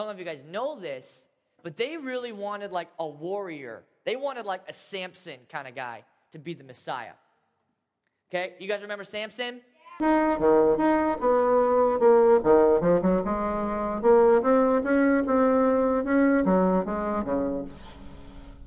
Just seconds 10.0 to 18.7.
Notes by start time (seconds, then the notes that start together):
10.00 D#4
10.39 D#3
10.77 D#4
11.20 B3
11.99 A#3
12.43 D#3
12.80 F3
13.01 F#3
13.24 G#3
14.01 A#3
14.42 C4
14.83 C#4
15.26 C4
16.04 C#4
16.44 F#3
16.85 G#3
17.24 C#3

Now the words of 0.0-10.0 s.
I don't know if you guys know this, but they really wanted like a warrior. They wanted like a Samson kind of guy to be the Messiah. Okay, you guys remember Samson? Yeah.